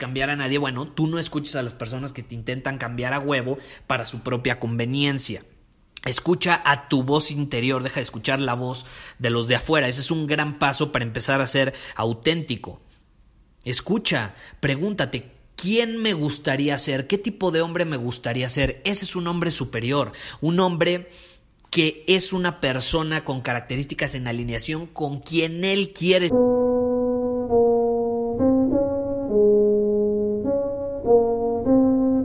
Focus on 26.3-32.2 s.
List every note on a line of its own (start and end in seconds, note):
26.30 27.49 B3
27.49 28.38 A#3
28.38 28.68 C4
28.71 29.28 C#4
29.28 30.43 G#3
30.43 31.03 C#4
31.05 31.64 A#3
31.65 32.24 C4